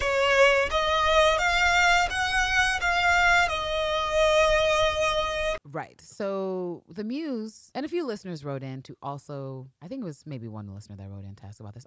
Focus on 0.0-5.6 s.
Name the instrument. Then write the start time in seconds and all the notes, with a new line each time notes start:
violin
0.00 C#5
0.70 D#5
1.38 F5
2.10 F#5
2.81 F5
3.48 D#5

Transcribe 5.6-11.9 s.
Right. So the Muse and a few listeners wrote in to also, I think it was maybe one listener that wrote in to ask about this.